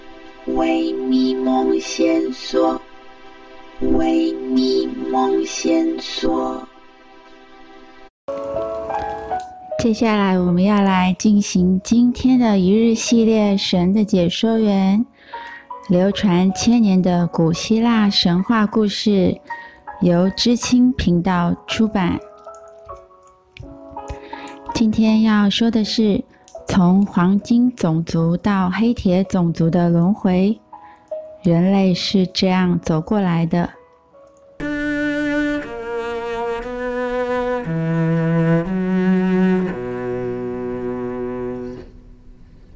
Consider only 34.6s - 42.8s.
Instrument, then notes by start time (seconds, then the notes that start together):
cello
34.60 D4
35.63 A#3
36.63 B3
37.65 E3
38.65 F#3
39.72 B2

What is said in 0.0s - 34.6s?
微迷梦线索，微迷梦线索。接下来我们要来进行今天的一日系列神的解说员，流传千年的古希腊神话故事，由知青频道出版。今天要说的是从黄金种族到黑铁种族的轮回，人类是这样走过来的。